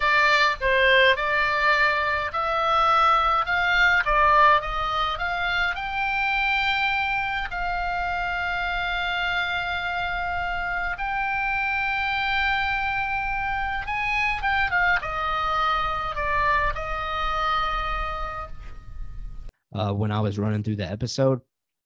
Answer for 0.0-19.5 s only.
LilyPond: \new Staff \with { instrumentName = "oboe" } { \time 4/4 \tempo 4 = 104 d''4 c''4 d''2 | e''2 f''4 d''4 | dis''4 f''4 g''2~ | g''4 f''2.~ |
f''2. g''4~ | g''1 | gis''4 g''8 f''8 dis''2 | d''4 dis''2. | }